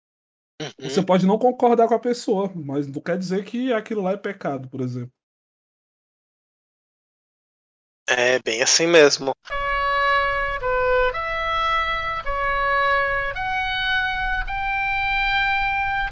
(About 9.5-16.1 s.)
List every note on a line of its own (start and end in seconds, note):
9.50 10.60 C#5
10.61 11.13 B4
11.13 12.23 E5
12.24 13.34 C#5
13.34 14.44 F#5
14.47 16.11 G5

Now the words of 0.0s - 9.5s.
Uhum. Você pode não concordar com a pessoa, mas não quer dizer que aquilo lá é pecado, por exemplo. É bem assim mesmo.